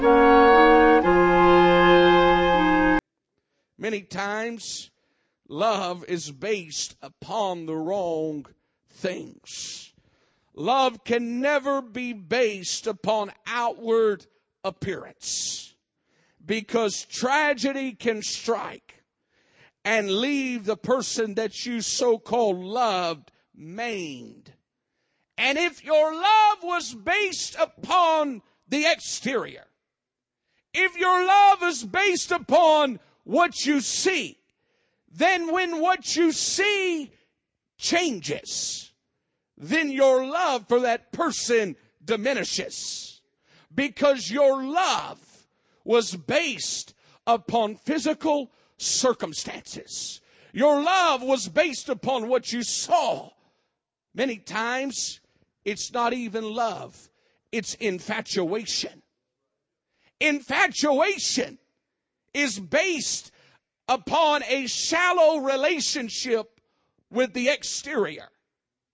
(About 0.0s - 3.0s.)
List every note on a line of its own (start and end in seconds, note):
0.00 1.01 A#3
0.00 0.50 C#4
0.00 1.01 C#5
0.00 1.01 F#5
0.52 1.02 D#4
1.01 2.99 F3
1.01 2.52 F4
1.01 2.99 C5
1.01 2.99 G#5
2.52 2.99 D#4